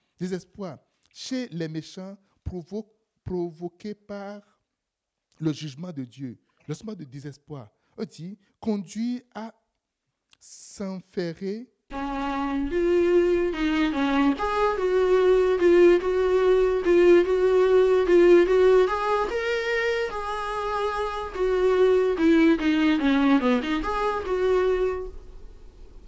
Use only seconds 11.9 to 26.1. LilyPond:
\new Staff \with { instrumentName = "viola" } { \time 4/4 \tempo 4 = 146 cis'2 f'2 | dis'4 cis'4 gis'4 fis'4~ | fis'4 f'4 fis'2 | f'4 fis'2 f'4 |
fis'4 gis'4 ais'2 | gis'2. fis'4~ | fis'4 e'4 dis'4 cis'4 | b8 dis'8 gis'4 fis'2 | }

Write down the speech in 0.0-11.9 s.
Désespoir. Chez les méchants, provo provoqué par le jugement de Dieu. Le jugement de désespoir. On dit conduit à s'enferrer